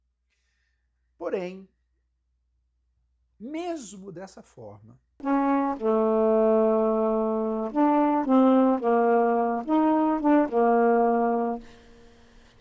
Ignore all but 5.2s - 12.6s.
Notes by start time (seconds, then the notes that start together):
5.20 C#4
5.76 A3
7.71 D4
8.25 C4
8.79 A#3
9.64 D#4
10.20 D4
10.48 A#3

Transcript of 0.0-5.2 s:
Porém, mesmo dessa forma,